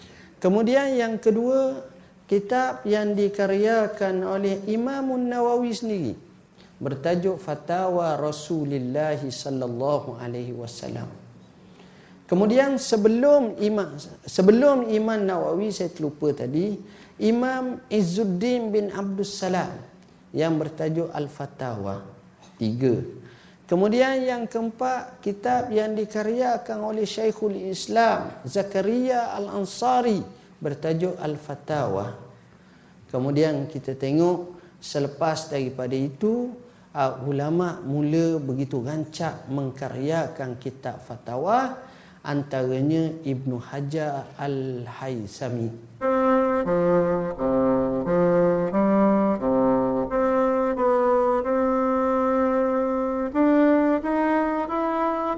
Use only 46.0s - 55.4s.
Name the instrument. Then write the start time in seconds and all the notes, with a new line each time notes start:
bassoon
46.00 C4
46.64 F3
47.37 C3
48.04 F3
48.71 G3
49.38 C3
50.09 C4
50.75 B3
51.43 C4
53.33 D4
54.02 D#4
54.68 E4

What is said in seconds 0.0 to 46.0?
Kemudian yang kedua kitab yang dikaryakan oleh Imam Nawawi sendiri bertajuk Fatawa Rasulullah sallallahu alaihi wasallam. Kemudian sebelum Imam sebelum Imam Nawawi saya terlupa tadi Imam Izzuddin bin Abdul Salam yang bertajuk Al-Fatawa. Tiga. Kemudian yang keempat, kitab yang dikaryakan oleh Syekhul Islam Zakaria Al-Ansari bertajuk Al-Fatawa. Kemudian kita tengok selepas daripada itu, uh, ulama mula begitu rancak mengkaryakan kitab fatwa antaranya Ibnu Hajar Al-Haisami